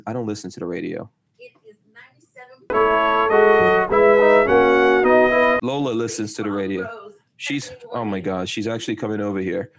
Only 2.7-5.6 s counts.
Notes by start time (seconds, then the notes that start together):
2.70 A3 E4 A4 C#5
3.29 G#3 F#4 D#5
3.59 F#3
3.89 G#3 E4 B4 E5
4.20 D#4
4.45 A#3 C#4 F#4 F#5
5.03 B3 D#4 D#5
5.30 E4 B4